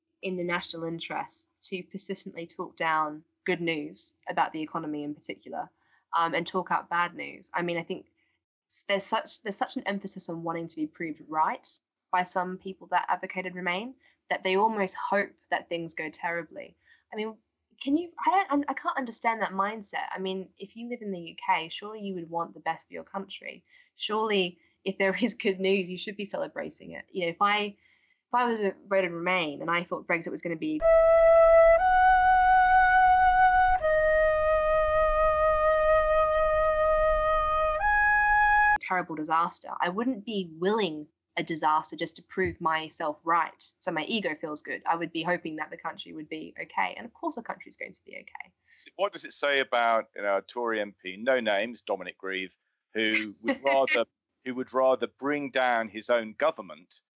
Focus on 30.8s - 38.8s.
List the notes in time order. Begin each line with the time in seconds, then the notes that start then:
30.80 E5
31.78 F#5
33.80 D#5
37.79 G#5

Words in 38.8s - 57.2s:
terrible disaster, I wouldn't be willing a disaster just to prove myself right. So my ego feels good. I would be hoping that the country would be okay. And of course, the country is going to be okay. What does it say about you know, a Tory MP, no names, Dominic Grieve, who would rather who would rather bring down his own government